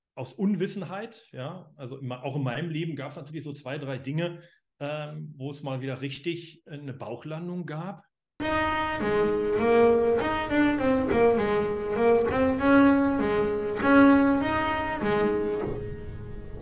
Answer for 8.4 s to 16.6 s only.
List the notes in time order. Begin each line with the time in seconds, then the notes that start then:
8.40 D#4
9.00 G#3
9.58 A#3
10.20 D#4
10.49 D4
10.78 C4
11.11 A#3
11.37 G#3
11.96 A#3
12.31 C4
12.58 C#4
13.19 G#3
13.82 C#4
14.41 D#4
15.01 G#3